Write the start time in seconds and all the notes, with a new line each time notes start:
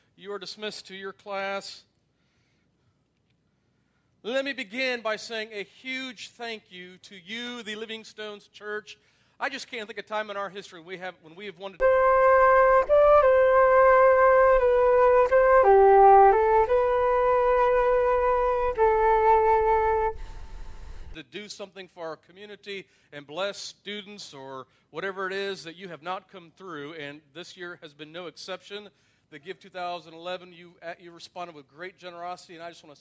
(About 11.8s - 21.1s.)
11.80 C5
12.88 D5
13.22 C5
14.58 B4
15.30 C5
15.63 G4
16.32 A4
16.67 B4
18.77 A4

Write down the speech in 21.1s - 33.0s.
to do something for our community and bless students or whatever it is that you have not come through, and this year has been no exception the Give 2011, you, uh, you responded with great generosity, and I just want to